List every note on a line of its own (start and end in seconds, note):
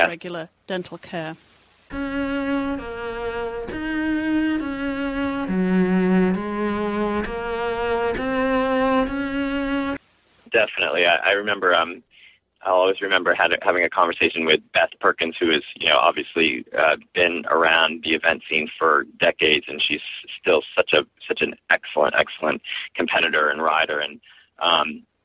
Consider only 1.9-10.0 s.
1.91 2.78 C#4
2.78 3.67 A#3
3.71 4.59 D#4
4.59 5.47 C#4
5.47 6.35 F#3
6.35 7.24 G#3
7.25 8.14 A#3
8.17 9.07 C4
9.07 9.96 C#4